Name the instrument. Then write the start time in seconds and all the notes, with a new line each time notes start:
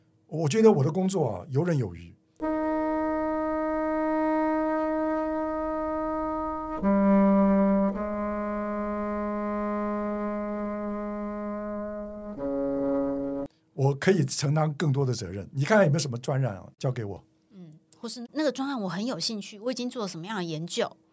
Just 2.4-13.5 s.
bassoon
2.40 D#4
6.81 G3
7.93 G#3
12.35 C#3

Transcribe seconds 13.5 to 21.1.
我可以承担更多的责任。你看看有没有什么专案啊交给我？嗯，或是那个专案我很有兴趣，我已经做了什么样的研究，